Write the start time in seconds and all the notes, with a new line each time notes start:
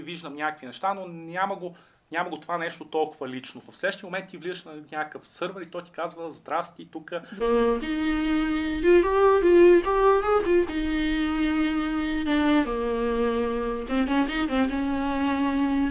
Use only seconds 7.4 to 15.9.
7.40 A#3
7.82 D#4
8.83 F4
9.02 G4
9.42 F4
9.85 G4
10.22 G#4
10.45 F4
10.68 D#4
12.26 D4
12.65 A#3
13.88 C4
14.07 C#4
14.28 D#4
14.48 C4
14.69 C#4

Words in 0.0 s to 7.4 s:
и виждам някакви неща, но няма го, няма го това нещо толкова лично. В следващия момент ти влизаш на някакъв сървър и той ти казва, здрасти, тук